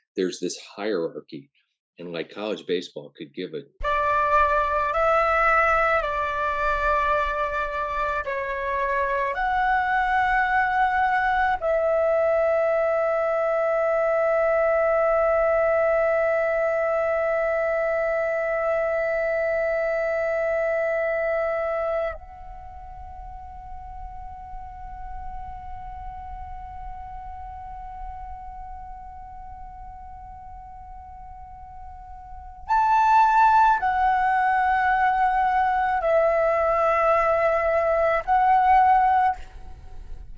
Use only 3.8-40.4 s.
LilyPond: \new Staff \with { instrumentName = "flute" } { \time 4/4 \tempo 4 = 54 d''4 e''4 d''2 | cis''4 fis''2 e''4~ | e''1~ | e''1~ |
e''8 fis''2.~ fis''8~ | fis''1~ | fis''2 a''4 fis''4~ | fis''4 e''2 fis''4 | }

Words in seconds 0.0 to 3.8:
there's this hierarchy and like college baseball could give a